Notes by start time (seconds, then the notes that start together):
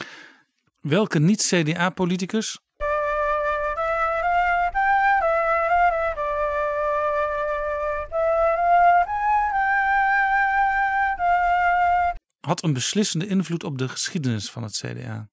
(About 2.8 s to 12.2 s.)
2.80 D5
3.76 E5
4.22 F5
4.74 G5
5.21 E5
5.68 F5
5.91 E5
6.15 D5
8.11 E5
8.56 F5
9.06 G#5
9.52 G5
11.17 F5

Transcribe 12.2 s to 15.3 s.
had een beslissende invloed op de geschiedenis van het CDA?